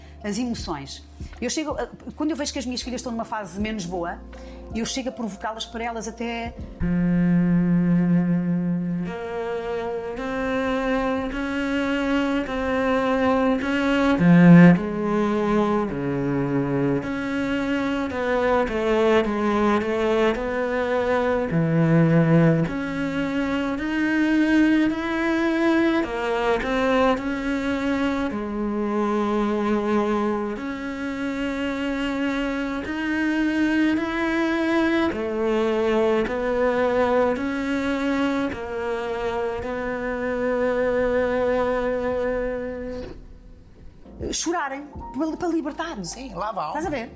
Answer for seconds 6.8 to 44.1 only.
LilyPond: \new Staff \with { instrumentName = "cello" } { \time 4/4 \tempo 4 = 53 f2 ais4 c'4 | cis'4 c'4 cis'8 f8 gis4 | cis4 cis'4 b8 a8 gis8 a8 | b4 e4 cis'4 dis'4 |
e'4 ais8 c'8 cis'4 gis4~ | gis4 cis'2 dis'4 | e'4 a4 b4 cis'4 | ais4 b2. | }